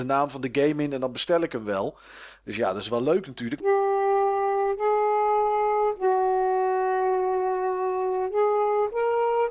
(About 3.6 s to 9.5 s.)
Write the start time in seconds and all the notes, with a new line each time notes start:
3.60 G4
4.76 G#4
5.96 F#4
8.30 G#4
8.91 A#4